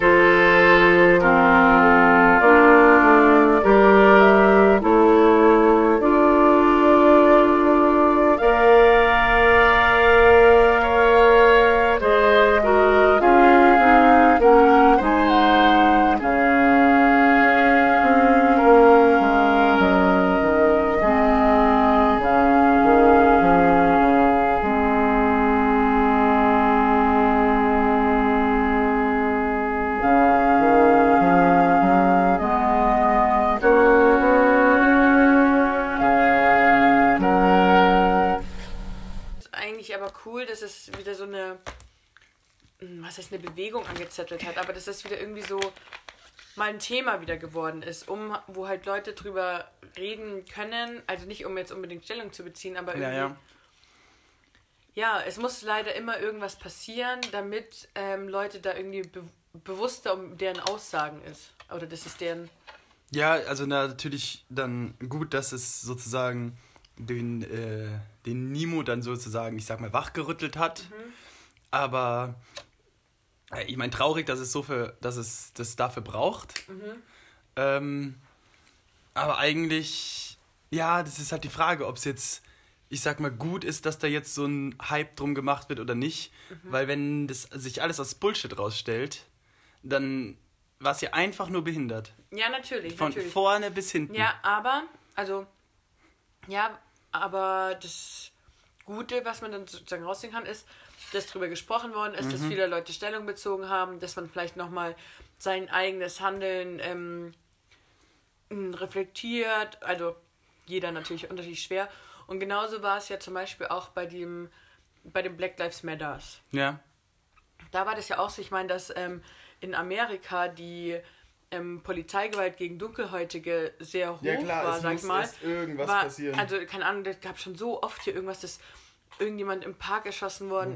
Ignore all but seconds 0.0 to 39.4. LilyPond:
<<
  \new Staff \with { instrumentName = "flute" } { \time 4/4 \tempo 4 = 50 c''4 ais'8 a'8 d''4. e''8 | cis''4 d''2 f''4~ | f''2 dis''4 f''4 | fis''8 gis''16 fis''8. f''2~ f''8~ |
f''8 dis''2 f''4.~ | f''8 dis''2.~ dis''8~ | dis''4 f''2 dis''4 | cis''2 f''4 fis''4 | }
  \new Staff \with { instrumentName = "oboe" } { \time 4/4 a'4 f'2 ais'4 | a'2. d''4~ | d''4 cis''4 c''8 ais'8 gis'4 | ais'8 c''4 gis'2 ais'8~ |
ais'4. gis'2~ gis'8~ | gis'1~ | gis'1 | fis'2 gis'4 ais'4 | }
  \new Staff \with { instrumentName = "clarinet" } { \time 4/4 f'4 c'4 d'4 g'4 | e'4 f'2 ais'4~ | ais'2 gis'8 fis'8 f'8 dis'8 | cis'8 dis'4 cis'2~ cis'8~ |
cis'4. c'4 cis'4.~ | cis'8 c'2.~ c'8~ | c'4 cis'2 b4 | cis'1 | }
  \new Staff \with { instrumentName = "bassoon" } { \time 4/4 f2 ais8 a8 g4 | a4 d'2 ais4~ | ais2 gis4 cis'8 c'8 | ais8 gis4 cis4 cis'8 c'8 ais8 |
gis8 fis8 dis8 gis4 cis8 dis8 f8 | cis8 gis2.~ gis8~ | gis4 cis8 dis8 f8 fis8 gis4 | ais8 b8 cis'4 cis4 fis4 | }
>>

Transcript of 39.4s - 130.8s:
es eigentlich aber cool, dass es wieder so eine, hm, was heißt eine Bewegung angezettelt hat, aber dass das wieder irgendwie so mal ein Thema wieder geworden ist, um wo halt Leute drüber reden können, also nicht um jetzt unbedingt Stellung zu beziehen, aber irgendwie Ja, ja. ja, es muss leider immer irgendwas passieren, damit ähm, Leute da irgendwie be bewusster um deren Aussagen ist. Oder das ist deren. Ja, also na, natürlich dann gut, dass es sozusagen den, äh, den Nimo dann sozusagen, ich sag mal, wachgerüttelt hat. Aber äh, ich meine, traurig, dass es so für, dass es das dafür braucht. Ähm, aber eigentlich, ja, das ist halt die Frage, ob es jetzt ich sag mal, gut ist, dass da jetzt so ein Hype drum gemacht wird oder nicht. Mhm. Weil wenn das sich alles als Bullshit rausstellt, dann war es ja einfach nur behindert. Ja, natürlich. Von natürlich. vorne bis hinten. Ja, aber, also, ja, aber das Gute, was man dann sozusagen rausziehen kann, ist, dass darüber gesprochen worden ist, Mhm. dass viele Leute Stellung bezogen haben, dass man vielleicht nochmal sein eigenes Handeln ähm, reflektiert. Also, jeder natürlich unterschiedlich schwer. Und genauso war es ja zum Beispiel auch bei dem, bei dem Black Lives Matters Ja. da war das ja auch so, ich meine, dass ähm, in Amerika die ähm, Polizeigewalt gegen Dunkelhäutige sehr hoch Ja, klar, war, sag ich mal. irgendwas war, passieren. Also, keine Ahnung, es gab schon so oft hier irgendwas, dass irgendjemand im Park erschossen worden